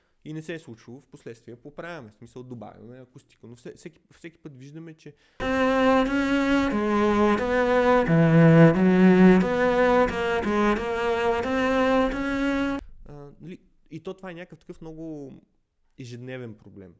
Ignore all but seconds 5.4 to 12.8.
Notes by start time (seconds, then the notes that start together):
5.40 C4
6.06 C#4
6.71 G#3
7.38 B3
8.07 E3
8.74 F#3
9.41 B3
10.09 A#3
10.44 G#3
10.77 A#3
11.43 C4
12.12 C#4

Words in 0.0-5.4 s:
И не се е случило, в последствие поправяме, в смисъл добавяме акустика. Но всеки, всеки път виждаме, че